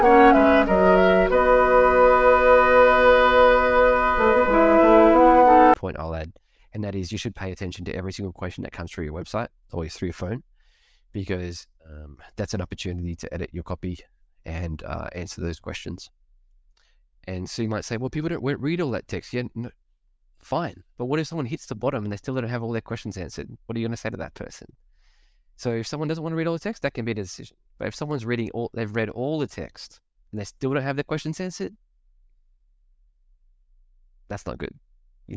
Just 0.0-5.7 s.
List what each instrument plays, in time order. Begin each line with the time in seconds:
0.00 bassoon A#3, clarinet C#4, oboe C#5, flute F#5
0.32 bassoon G#3, oboe B4, flute E5
0.66 bassoon F#3, clarinet F#4, oboe A#4, flute D#5
0.96 flute E5
1.29 bassoon B3, oboe B4, flute D#5
4.17 bassoon A3
4.33 bassoon B3
4.47 bassoon G#3, clarinet E4, flute E5
4.81 bassoon A3
5.11 bassoon B3, flute F#5
5.44 clarinet D#4, oboe A4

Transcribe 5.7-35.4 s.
point I'll add, and that is you should pay attention to every single question that comes through your website or through your phone, because um, that's an opportunity to edit your copy and uh, answer those questions. And so you might say, well, people don't read all that text. Yeah, no, fine. But what if someone hits the bottom and they still don't have all their questions answered? What are you going to say to that person? So if someone doesn't want to read all the text, that can be a decision. But if someone's reading all, they've read all the text and they still don't have their questions answered, that's not good. You